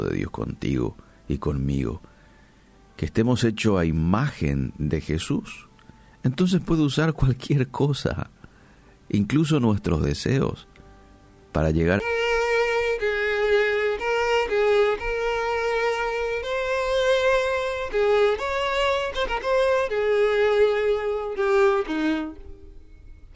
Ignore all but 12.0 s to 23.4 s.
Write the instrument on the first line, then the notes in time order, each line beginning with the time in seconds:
violin
12.00 A#4
12.99 G#4
13.99 A#4
14.49 G#4
14.99 A#4
16.42 C5
17.92 G#4
18.38 C#5
19.15 C5
19.27 A#4
19.42 C5
19.89 G#4
21.35 G4
21.86 D#4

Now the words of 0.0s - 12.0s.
de Dios contigo y conmigo que estemos hechos a imagen de Jesús, entonces puede usar cualquier cosa, incluso nuestros deseos, para llegar